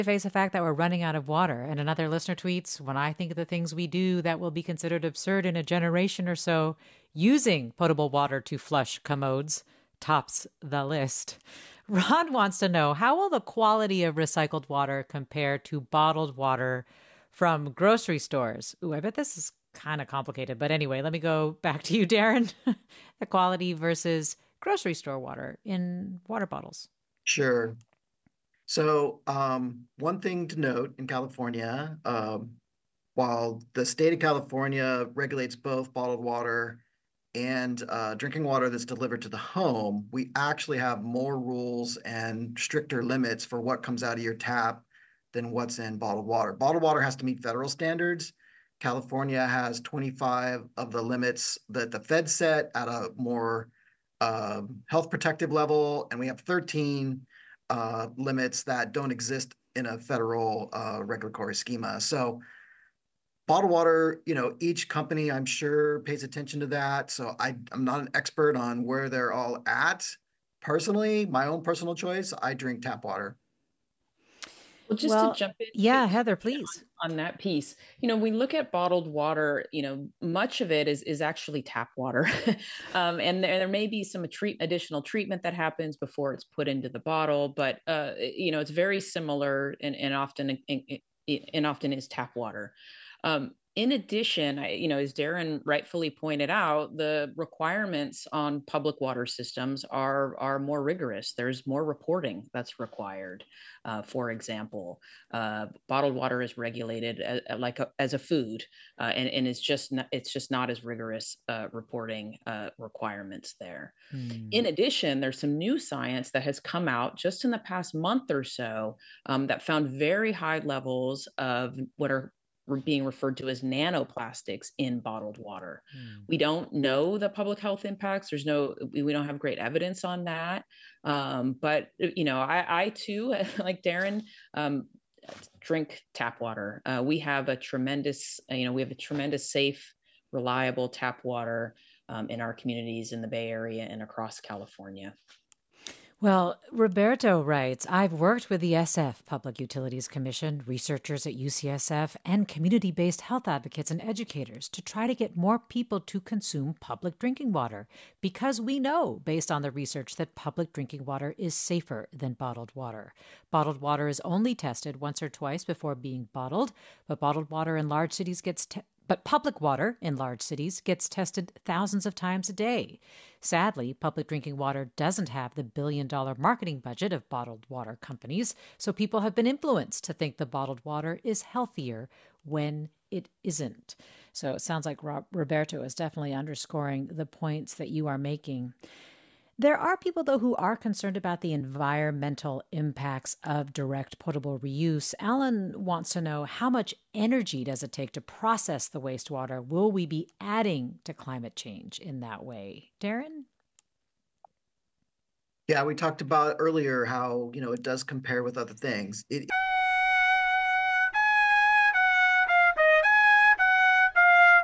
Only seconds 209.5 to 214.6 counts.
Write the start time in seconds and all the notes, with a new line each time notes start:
209.50 F#5
211.13 G#5
211.93 F#5
212.48 F5
212.76 D#5
213.02 G#5
213.57 F#5
214.15 F5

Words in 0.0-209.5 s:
to face the fact that we're running out of water. And another listener tweets, when I think of the things we do that will be considered absurd in a generation or so, using potable water to flush commodes tops the list. Ron wants to know how will the quality of recycled water compare to bottled water from grocery stores? Ooh, I bet this is kind of complicated. But anyway, let me go back to you, Darrin. the quality versus grocery store water in water bottles. Sure. So, um, one thing to note in California, um, while the state of California regulates both bottled water and uh, drinking water that's delivered to the home, we actually have more rules and stricter limits for what comes out of your tap than what's in bottled water. Bottled water has to meet federal standards. California has 25 of the limits that the Fed set at a more uh, health protective level, and we have 13 uh, limits that don't exist in a federal uh, regulatory schema. So bottled water, you know, each company I'm sure pays attention to that. So I, I'm not an expert on where they're all at. Personally, my own personal choice, I drink tap water. Well, just well, to jump in. Yeah, Heather, please. On, on that piece, you know, we look at bottled water, you know, much of it is is actually tap water. um, and there, there may be some treat, additional treatment that happens before it's put into the bottle, but, uh, you know, it's very similar and, and often, and, and often is tap water. Um, in addition, I, you know, as Darrin rightfully pointed out, the requirements on public water systems are are more rigorous. There's more reporting that's required. Uh, for example, uh, bottled water is regulated as, like a, as a food, uh, and and it's just not, it's just not as rigorous uh, reporting uh, requirements there. Hmm. In addition, there's some new science that has come out just in the past month or so um, that found very high levels of what are being referred to as nanoplastics in bottled water. Mm. We don't know the public health impacts. There's no, we, we don't have great evidence on that. Um, but, you know, I, I too, like Darrin, um, drink tap water. Uh, we have a tremendous, you know, we have a tremendous safe, reliable tap water um, in our communities in the Bay Area and across California. Well, Roberto writes I've worked with the SF Public Utilities Commission, researchers at UCSF, and community based health advocates and educators to try to get more people to consume public drinking water because we know, based on the research, that public drinking water is safer than bottled water. Bottled water is only tested once or twice before being bottled, but bottled water in large cities gets but public water in large cities gets tested thousands of times a day. Sadly, public drinking water doesn't have the billion dollar marketing budget of bottled water companies, so people have been influenced to think the bottled water is healthier when it isn't. So it sounds like Roberto is definitely underscoring the points that you are making. There are people, though, who are concerned about the environmental impacts of direct potable reuse. Alan wants to know how much energy does it take to process the wastewater? Will we be adding to climate change in that way? Darrin? Yeah, we talked about earlier how, you know, it does compare with other things. It